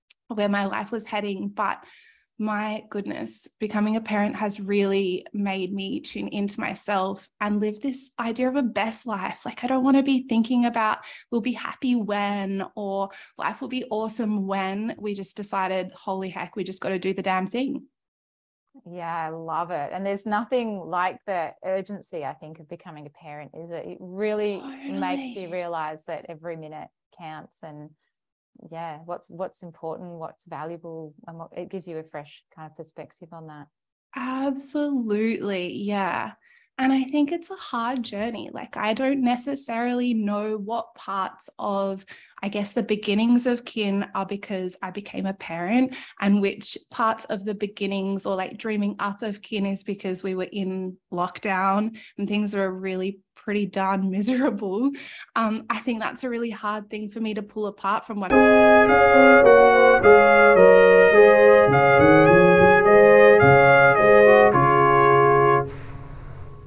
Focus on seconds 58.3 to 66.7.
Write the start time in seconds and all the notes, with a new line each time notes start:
58.30 C4 G#4 D#5 G#5
58.87 C#4 C#5 F5
59.12 C4
59.42 A#3 F#4 F#5
59.72 C5
59.98 G#3 G#4 C#5 F5
60.55 F#3 A#4 D#5
61.11 G#3 G#4 C5
61.67 C#3 C#5 F5
61.98 D#3 F#5
62.26 F3 G#5
62.60 F#3
62.84 G#3 C5 D#5
63.39 C#3 C#5 F5
63.95 G#3 C5 D#5
64.25 F#4
64.52 C#3 F4 G#4 C#5